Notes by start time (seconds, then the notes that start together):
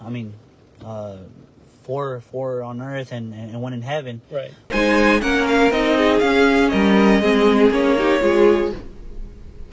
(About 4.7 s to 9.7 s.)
4.70 G#3 D#4 C5 G#5
5.21 A#3 C#4 A#4 F#5
5.47 F5
5.70 C4 D#4 D#5
5.97 G#4
6.19 C#4 F5
6.69 G3 A#4 D#5
7.20 G#3 C4 G#4
7.70 A#3 C#4 C#5
7.96 D#4 G4
8.20 G#3 F4 G#4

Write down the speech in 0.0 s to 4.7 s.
I mean, uh, four four on earth and, and one in heaven. Right.